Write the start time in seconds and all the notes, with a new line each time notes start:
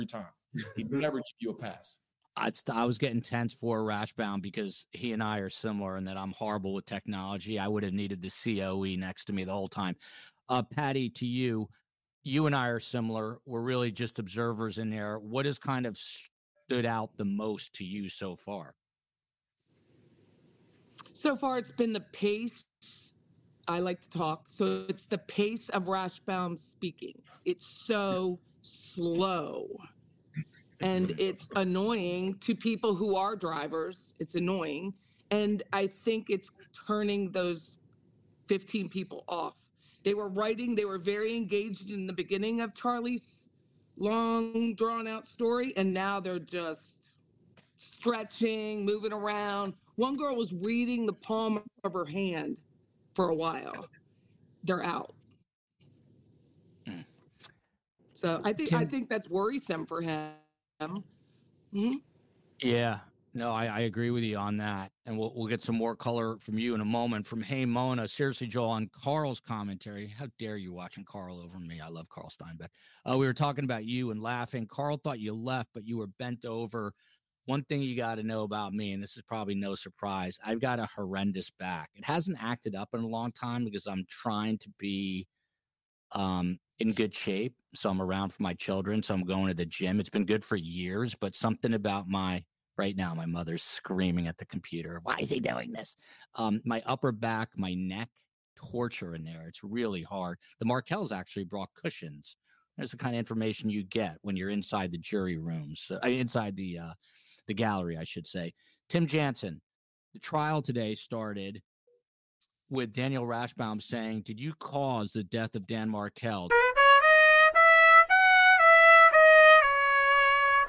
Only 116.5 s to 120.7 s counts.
116.50 B4
116.75 C#5
117.00 D#5
117.54 E5
118.09 F#5
118.58 E5
119.12 D#5
119.61 C#5